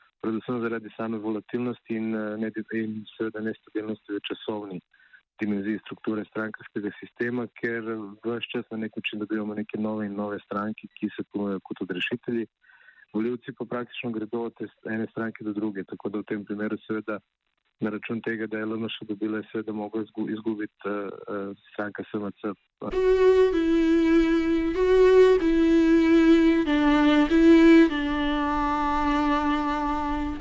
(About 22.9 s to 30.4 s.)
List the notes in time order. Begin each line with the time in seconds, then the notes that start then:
22.92 F#4
23.52 E4
24.74 F#4
25.41 E4
26.66 D4
27.30 E4
27.89 D4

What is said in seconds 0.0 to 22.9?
predvsem zaradi same volatilnosti in, eh, ne, in seveda nestabilnosti v časovni dimenziji strukture strankarskega sistema, ker vse čas na nek način dobivamo neke nove in nove stranke, ki se ponujajo kot odrešitelji. Voljivci pa praktično gredo od ene stranke do druge, tako da v tem primeru seveda na račun tega, da je LMŠ dobila, je seveda mogla izgubiti uh, stranka SMC uh,